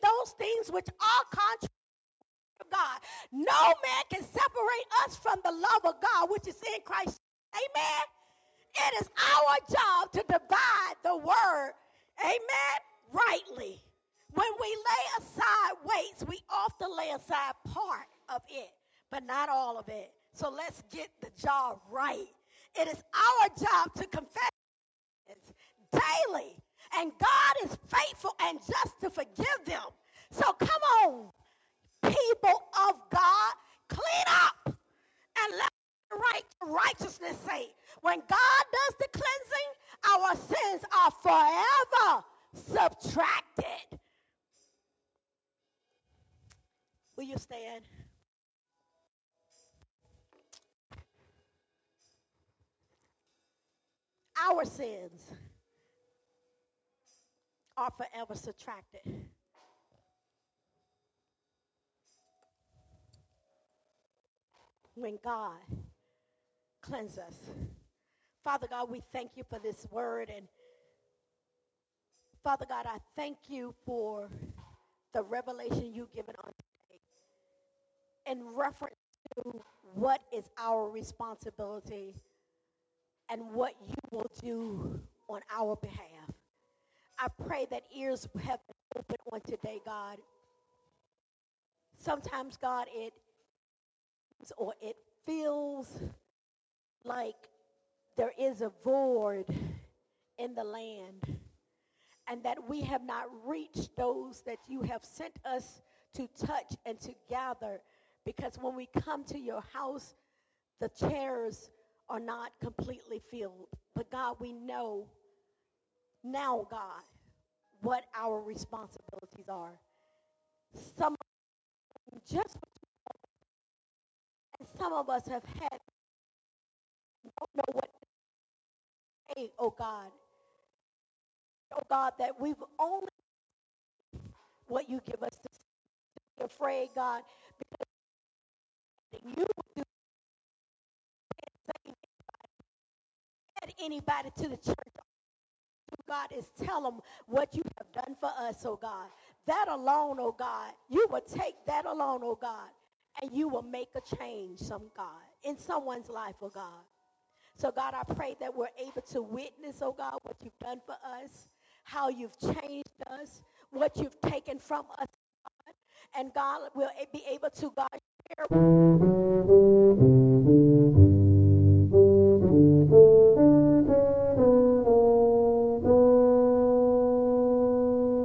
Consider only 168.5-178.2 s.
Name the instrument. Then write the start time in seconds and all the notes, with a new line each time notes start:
tuba
168.50 E3
169.00 F#3
169.47 G3
169.99 C3
170.44 D3
170.94 G2
171.91 G3
172.41 F#3
172.50 D3
172.91 A3
173.36 D4
173.87 C#4
174.36 B3
174.84 A#3
175.84 B3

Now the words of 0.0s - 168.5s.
those things which are contrary to God. No man can separate us from the love of God which is in Christ. Amen. It is our job to divide the word, amen, rightly. When we lay aside weights, we often lay aside part of it, but not all of it. So let's get the job right. It is our job to confess daily. And God is faithful and just to forgive them. So come on, people of God, clean up and let right righteousness say. When God does the cleansing, our sins are forever subtracted. Will you stand? Our sins are forever subtracted. When God cleanses us. Father God, we thank you for this word. And Father God, I thank you for the revelation you've given on today in reference to what is our responsibility and what you will do on our behalf. I pray that ears have been open on today, God. Sometimes, God, it or it feels like there is a void in the land and that we have not reached those that you have sent us to touch and to gather because when we come to your house the chairs are not completely filled but god we know now, God, what our responsibilities are. Some just and some of us have had don't know what to say, oh God. Oh God, that we've only what you give us to, be afraid, God, because you do anybody, Add anybody to the church God, is tell them what you have done for us, oh God. That alone, oh God, you will take that alone, oh God, and you will make a change, some God, in someone's life, oh God. So, God, I pray that we're able to witness, oh God, what you've done for us, how you've changed us, what you've taken from us, God. And God will be able to, God, share